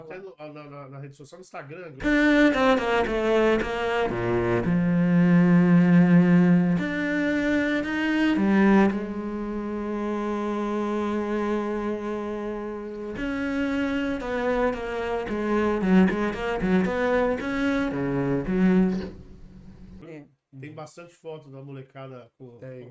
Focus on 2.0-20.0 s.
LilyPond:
\new Staff \with { instrumentName = "cello" } { \time 4/4 \tempo 4 = 113 d'4 c'8 ais8 a4 ais4 | ais,4 f2.~ | f4 d'2 dis'4 | g4 gis2.~ |
gis1~ | gis4 cis'2 b4 | ais4 gis4 fis8 gis8 ais8 fis8 | b4 cis'4 cis4 fis4 | }